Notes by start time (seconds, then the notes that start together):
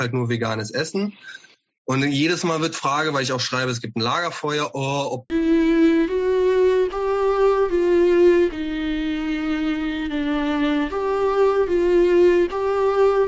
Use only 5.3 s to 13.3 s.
5.30 E4
6.08 F#4
6.91 G4
7.69 F4
8.51 D#4
10.10 D4
10.90 G4
11.67 F4
12.50 G4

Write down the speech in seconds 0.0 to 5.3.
halt nur veganes Essen. Und jedes Mal wird Frage, weil ich auch schreibe, es gibt ein Lagerfeuer, oh, ob